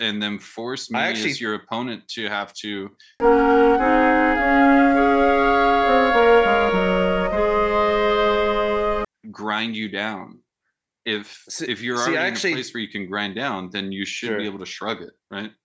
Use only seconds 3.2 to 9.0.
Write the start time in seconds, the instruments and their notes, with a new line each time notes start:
3.20 bassoon A#3, clarinet C#4, oboe A#4, flute F#5
3.78 bassoon C4, clarinet D#4, oboe G#4
4.35 bassoon C#4, clarinet C#4, flute F5
4.94 clarinet G#4, oboe C#5
5.86 bassoon C4
6.12 bassoon A#3, clarinet A#4
6.44 bassoon G#3
6.71 bassoon F#3, flute D#5
7.31 bassoon G#3, clarinet G#4, oboe C5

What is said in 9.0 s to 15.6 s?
grind you down. If See- if you're see, already in actually- a place where you can grind down, then you should Sure. be able to shrug it, right?